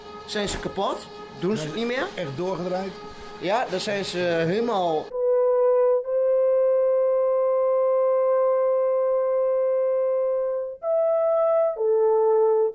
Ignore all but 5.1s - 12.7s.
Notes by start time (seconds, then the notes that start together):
5.10 B4
6.04 C5
10.81 E5
11.77 A4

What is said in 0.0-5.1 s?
zijn ze kapot. Doen ze het niet meer. Echt doorgedraaid. Ja, dan zijn ze helemaal...